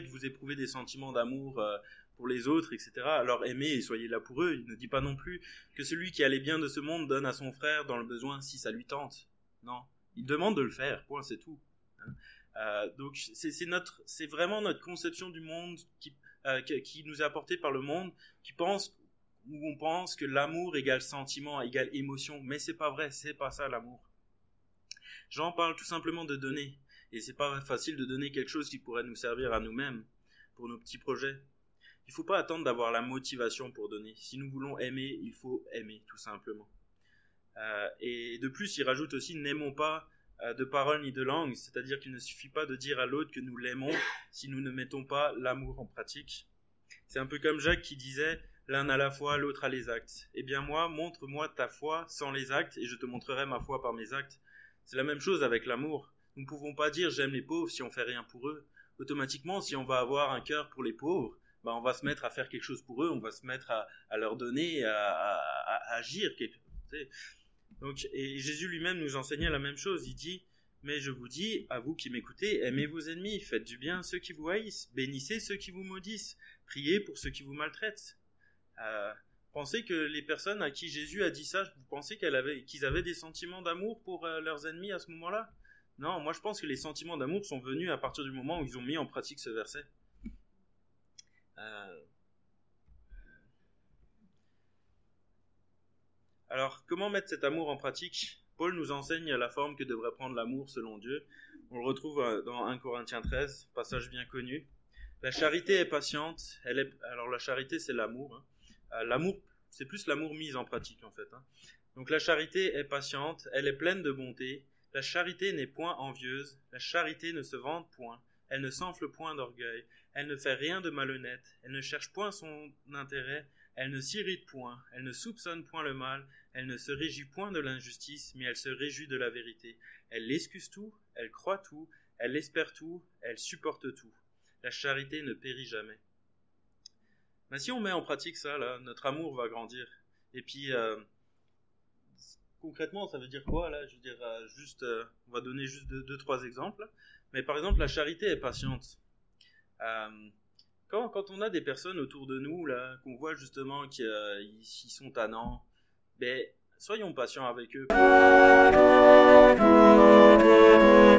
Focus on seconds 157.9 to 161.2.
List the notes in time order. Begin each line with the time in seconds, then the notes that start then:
157.90 A#3 C#4 F#4 F#5
158.70 B3 D4 D5
159.57 G#3 B3 E4 E5
159.96 D5
160.37 A3 C#5
160.80 G#3 B3